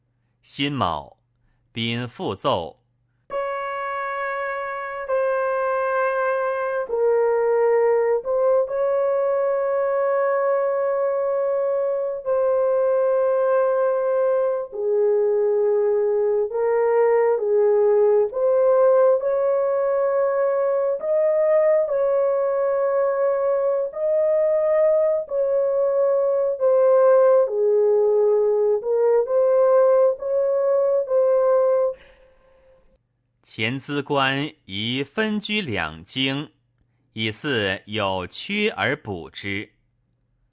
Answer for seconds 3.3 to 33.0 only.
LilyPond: \new Staff \with { instrumentName = "horn" } { \time 4/4 \tempo 4 = 67 cis''2 c''2 | ais'4. c''8 cis''2~ | cis''2 c''2~ | c''8. gis'2 ais'4 gis'16~ |
gis'8. c''4 cis''2 dis''16~ | dis''8. cis''2~ cis''16 dis''4~ | dis''8 cis''4. c''4 gis'4~ | gis'8 ais'8 c''4 cis''4 c''4 | }